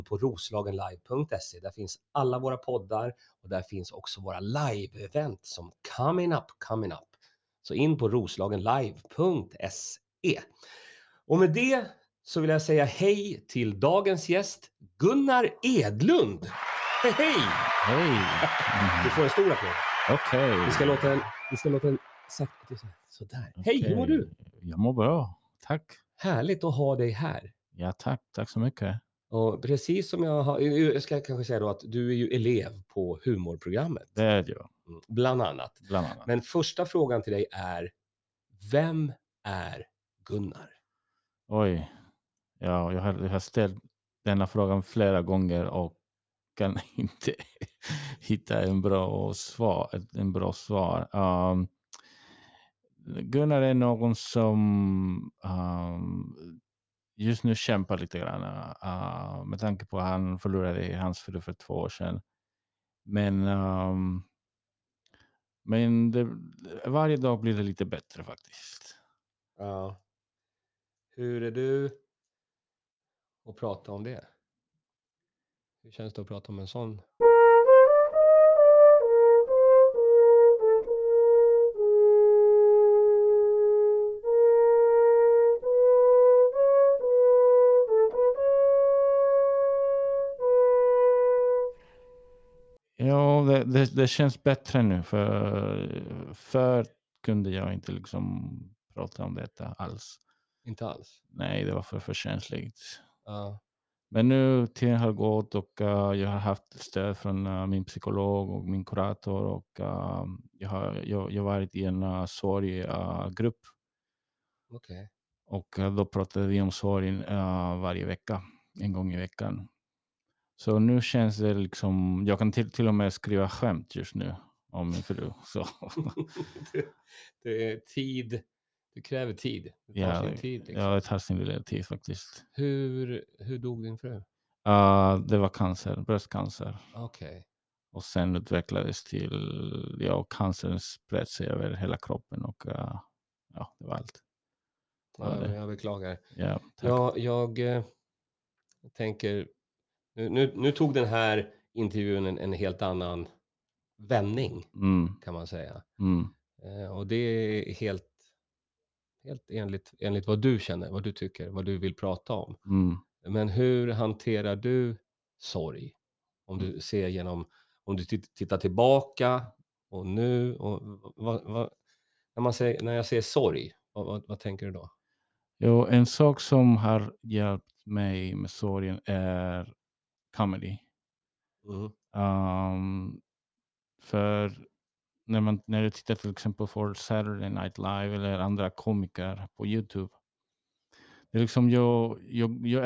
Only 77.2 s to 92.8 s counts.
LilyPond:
\new Staff \with { instrumentName = "horn" } { \time 4/4 \tempo 4 = 132 ais'4 c''8 d''8 dis''4 d''4 | ais'4 c''4 ais'4. a'8 | ais'2 gis'2~ | gis'2.~ gis'8 ais'8~ |
ais'2~ ais'8 b'4.~ | b'8 cis''4 b'2 a'8 | b'8 cis''2.~ cis''8~ | cis''4 b'2. | }